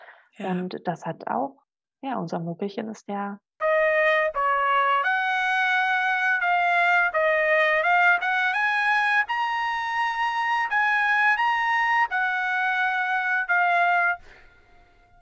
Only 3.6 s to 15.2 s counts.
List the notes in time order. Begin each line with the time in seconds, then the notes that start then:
3.60 D#5
4.34 C#5
5.03 F#5
6.40 F5
7.13 D#5
7.83 F5
8.21 F#5
8.53 G#5
9.28 A#5
10.69 G#5
11.37 A#5
12.10 F#5
13.48 F5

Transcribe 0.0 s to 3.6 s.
Ja. Und das hat auch, ja, unser Muckelchen ist ja